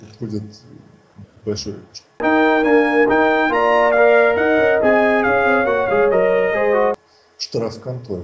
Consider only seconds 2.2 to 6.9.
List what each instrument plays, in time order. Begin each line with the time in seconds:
2.20 trombone D#4, tuba D#4, horn A#4, trumpet G5
2.63 trombone A#3, tuba D4, trumpet G#5
3.08 trombone D#4, tuba D#4, trumpet G5
3.49 tuba A#3, trombone F4, horn D5, trumpet A#5
3.91 trombone A#4, trumpet F5
4.36 tuba D#4, horn D#5, trumpet F#5
4.58 tuba C#4
4.81 tuba C4, trombone G#4, trumpet G#5
5.23 tuba C#4, horn C#5, trumpet F5
5.44 tuba C4
5.64 tuba A#3, trombone F#4, trumpet F#5
5.87 tuba G#3, trombone G#4, trumpet F5
6.10 tuba F#3, trombone A#4, trumpet D#5
6.53 tuba G#3, trombone G#4, horn C5
6.73 trombone F#4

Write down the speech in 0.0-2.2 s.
будет большой